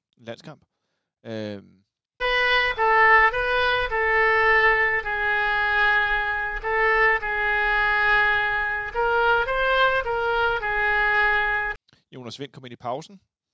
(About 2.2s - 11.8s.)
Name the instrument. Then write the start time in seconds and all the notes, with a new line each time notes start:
oboe
2.20 B4
2.77 A4
3.32 B4
3.90 A4
5.03 G#4
6.62 A4
7.21 G#4
8.94 A#4
9.46 C5
10.04 A#4
10.60 G#4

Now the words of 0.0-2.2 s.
En landskamp. Øhm,